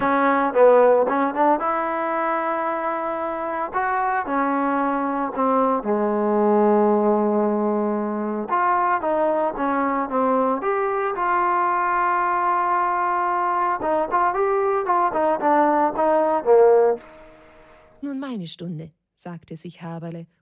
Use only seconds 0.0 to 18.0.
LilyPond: \new Staff \with { instrumentName = "trombone" } { \time 4/4 \tempo 4 = 113 cis'4 b4 cis'8 d'8 e'4~ | e'2. fis'4 | cis'2 c'4 gis4~ | gis1 |
f'4 dis'4 cis'4 c'4 | g'4 f'2.~ | f'2 dis'8 f'8 g'4 | f'8 dis'8 d'4 dis'4 ais4 | }